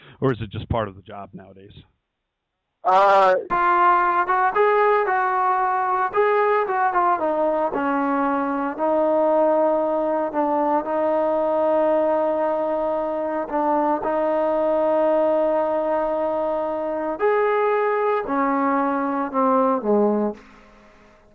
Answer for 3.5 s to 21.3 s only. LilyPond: \new Staff \with { instrumentName = "trombone" } { \time 4/4 \tempo 4 = 114 f'4. fis'8 gis'4 fis'4~ | fis'4 gis'4 fis'8 f'8 dis'4 | cis'2 dis'2~ | dis'4 d'4 dis'2~ |
dis'2. d'4 | dis'1~ | dis'2 gis'2 | cis'2 c'4 gis4 | }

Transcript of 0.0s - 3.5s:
or is it just part of the job nowadays? Uh,